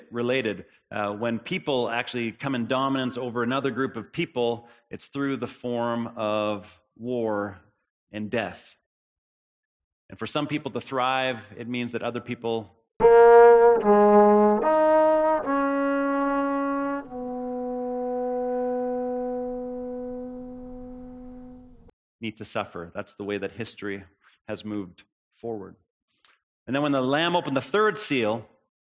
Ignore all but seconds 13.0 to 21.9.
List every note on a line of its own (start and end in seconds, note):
13.00 13.80 A#3
13.81 14.61 G#3
14.61 15.43 D#4
15.43 17.04 C#4
17.04 21.90 B3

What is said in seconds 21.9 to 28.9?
need to suffer. That's the way that history has moved forward. And then when the Lamb opened the third seal,